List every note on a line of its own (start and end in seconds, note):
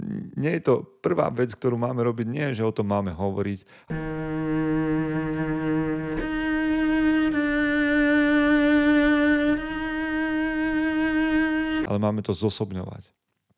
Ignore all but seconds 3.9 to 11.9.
3.90 6.16 D#3
6.20 7.32 D#4
7.32 9.57 D4
9.57 11.83 D#4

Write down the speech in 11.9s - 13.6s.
ale máme to zosobňovať.